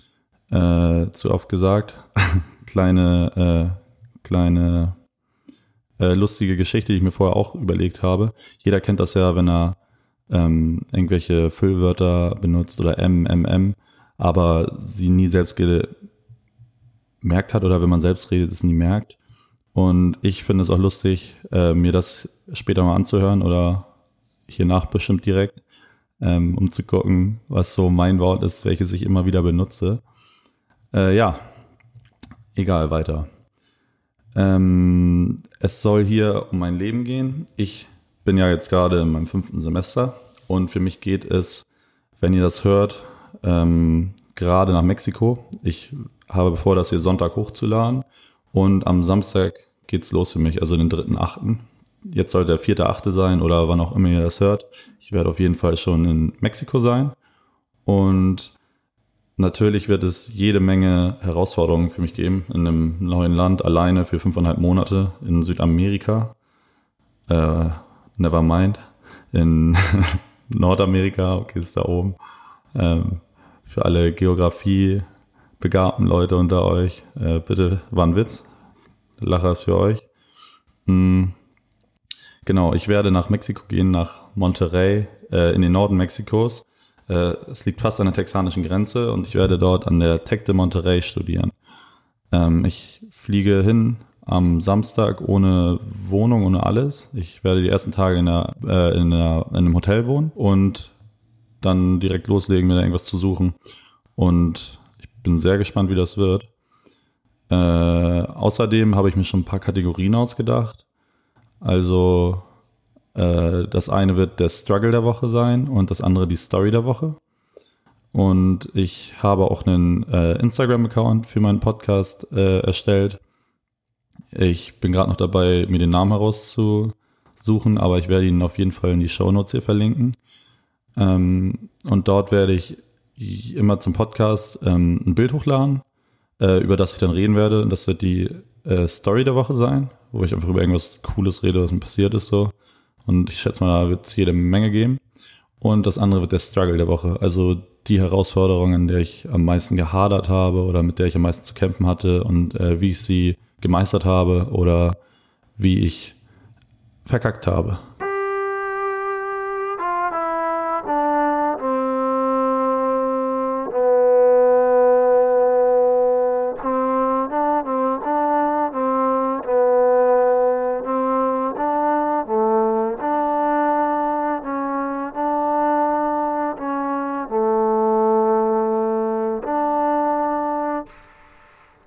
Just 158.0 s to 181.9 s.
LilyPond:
\new Staff \with { instrumentName = "trombone" } { \time 4/4 \tempo 4 = 84 g'2~ g'8 f'8 e'4 | d'4 c'2. | b1 | c'4 d'8 c'8 d'4 c'4 |
b2 c'4 d'4 | a4 d'2 cis'4 | d'2 cis'4 a4~ | a2 d'2 | }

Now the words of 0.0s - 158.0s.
Äh, zu oft gesagt. kleine, äh, kleine äh, lustige Geschichte, die ich mir vorher auch überlegt habe. Jeder kennt das ja, wenn er ähm, irgendwelche Füllwörter benutzt oder M, M, M, aber sie nie selbst gemerkt hat oder wenn man selbst redet, es nie merkt. Und ich finde es auch lustig, äh, mir das später mal anzuhören oder hiernach bestimmt direkt, ähm, um zu gucken, was so mein Wort ist, welches ich immer wieder benutze. Äh, ja, egal, weiter. Ähm, es soll hier um mein Leben gehen. Ich bin ja jetzt gerade in meinem fünften Semester und für mich geht es, wenn ihr das hört, ähm, gerade nach Mexiko. Ich habe vor, das hier Sonntag hochzuladen und am Samstag geht's los für mich, also den dritten Achten. Jetzt sollte der vierte Achte sein oder wann auch immer ihr das hört. Ich werde auf jeden Fall schon in Mexiko sein und Natürlich wird es jede Menge Herausforderungen für mich geben in einem neuen Land alleine für fünfeinhalb Monate in Südamerika. Äh, never mind. In Nordamerika, okay, ist da oben. Ähm, für alle Geografie begabten Leute unter euch, äh, bitte, war ein Witz. Lacher ist für euch. Mhm. Genau, ich werde nach Mexiko gehen, nach Monterrey, äh, in den Norden Mexikos äh, es liegt fast an der texanischen Grenze und ich werde dort an der Tech de Monterrey studieren. Ähm, ich fliege hin am Samstag ohne Wohnung, ohne alles. Ich werde die ersten Tage in, der, äh, in, der, in einem Hotel wohnen und dann direkt loslegen, mir da irgendwas zu suchen. Und ich bin sehr gespannt, wie das wird. Äh, außerdem habe ich mir schon ein paar Kategorien ausgedacht. Also äh, das eine wird der Struggle der Woche sein und das andere die Story der Woche. Und ich habe auch einen äh, Instagram-Account für meinen Podcast äh, erstellt. Ich bin gerade noch dabei, mir den Namen herauszusuchen, aber ich werde ihn auf jeden Fall in die Show Notes hier verlinken. Ähm, und dort werde ich immer zum Podcast ähm, ein Bild hochladen, äh, über das ich dann reden werde. Das wird die äh, Story der Woche sein, wo ich einfach über irgendwas Cooles rede, was mir passiert ist so. Und ich schätze mal, da wird es jede Menge geben. Und das andere wird der Struggle der Woche. Also die Herausforderung, in der ich am meisten gehadert habe oder mit der ich am meisten zu kämpfen hatte und äh, wie ich sie gemeistert habe oder wie ich verkackt habe,